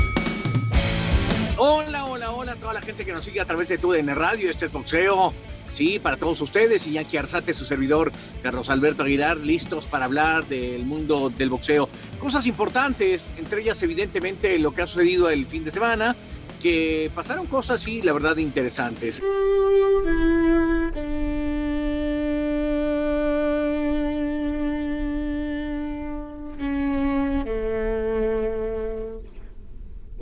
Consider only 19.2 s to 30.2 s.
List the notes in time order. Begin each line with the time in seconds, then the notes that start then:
19.20 G4
20.05 E4
20.94 D4
26.58 C#4
27.45 A3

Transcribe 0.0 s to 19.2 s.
Hola, hola, hola a toda la gente que nos sigue a través de TUDN Radio. Este es Boxeo Sí, para todos ustedes, Iñaki Arzate, su servidor, Carlos Alberto Aguilar, listos para hablar del mundo del boxeo. Cosas importantes, entre ellas evidentemente lo que ha sucedido el fin de semana, que pasaron cosas, sí, la verdad, interesantes.